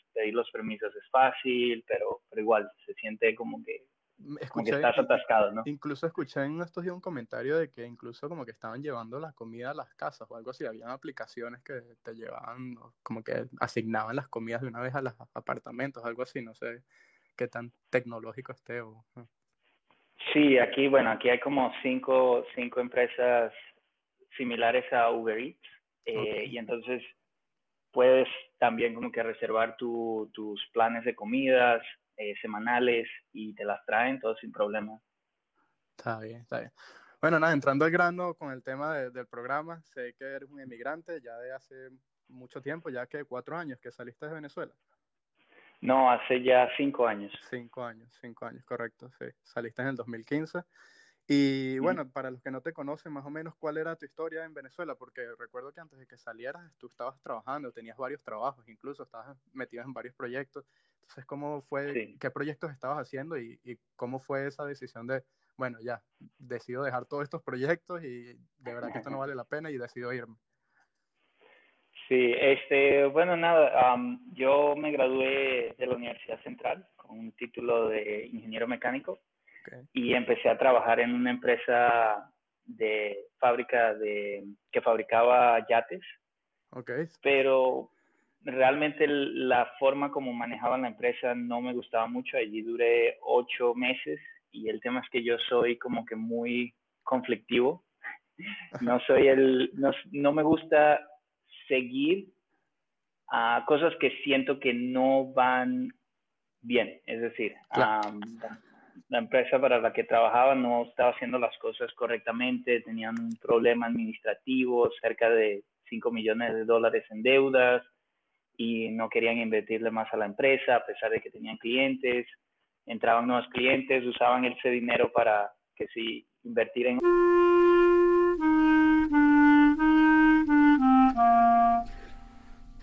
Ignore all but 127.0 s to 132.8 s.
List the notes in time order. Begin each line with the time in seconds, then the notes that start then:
127.00 F4
128.37 D#4
129.09 D4
129.75 D#4
130.44 D4
130.77 C4
131.14 A#3